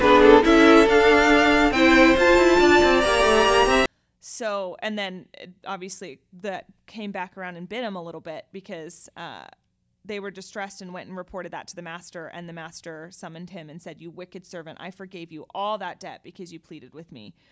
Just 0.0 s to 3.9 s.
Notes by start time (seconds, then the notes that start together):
0.00 B3 D4 G#4 B4
0.23 A4
0.42 C#4 E4 A4 E5
0.85 D4 F5
1.71 C4 E4 C5 G5
2.16 F4 A5
2.37 E4
2.59 D4 D5
2.83 C4
3.01 A#3 G4 A#5
3.24 A3
3.45 A#3
3.66 C4 E5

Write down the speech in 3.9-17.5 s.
So, and then uh, obviously that came back around and bit him a little bit because uh, they were distressed and went and reported that to the master. And the master summoned him and said, You wicked servant, I forgave you all that debt because you pleaded with me.